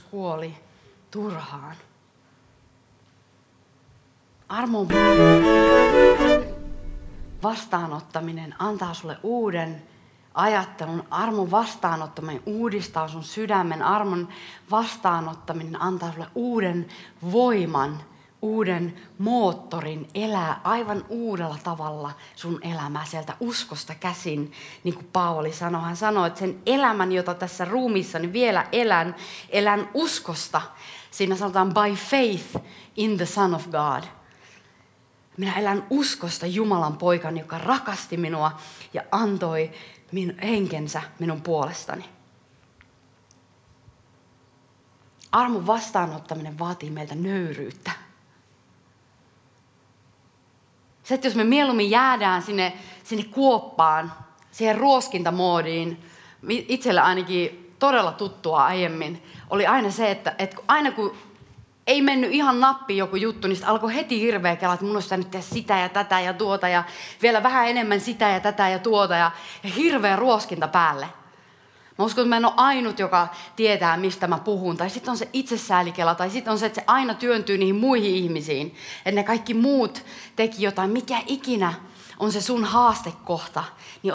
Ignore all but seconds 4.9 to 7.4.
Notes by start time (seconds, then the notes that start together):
4.90 G#3 E4 B4 D5
5.16 E3 G#4
5.40 A3 A4 C#5
5.68 B3
5.89 D4 F#4 B4
6.16 B3 D4 C#5
6.27 D5